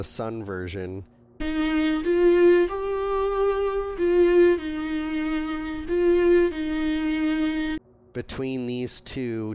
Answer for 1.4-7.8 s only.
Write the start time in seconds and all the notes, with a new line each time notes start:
1.40 D#4
2.04 F4
2.69 G4
3.98 F4
4.58 D#4
5.88 F4
6.51 D#4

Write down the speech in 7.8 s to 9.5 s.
Between these two,